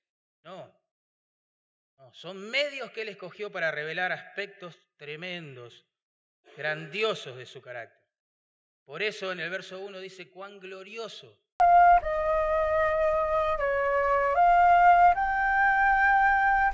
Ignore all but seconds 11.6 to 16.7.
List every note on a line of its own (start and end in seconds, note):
11.60 11.99 F5
12.02 13.58 D#5
13.58 14.35 C#5
14.35 15.13 F5
15.14 16.72 G5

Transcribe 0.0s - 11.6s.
No. Son medios que Él escogió para revelar aspectos tremendos, grandiosos de su carácter. Por eso en el verso 1 dice, cuán glorioso